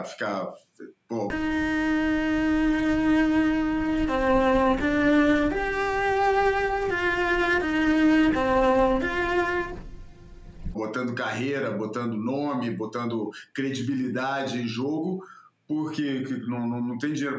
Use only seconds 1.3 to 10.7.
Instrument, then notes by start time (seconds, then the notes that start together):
cello
1.30 D#4
4.08 C4
4.80 D4
5.50 G4
6.90 F4
7.61 D#4
8.34 C4
9.01 F4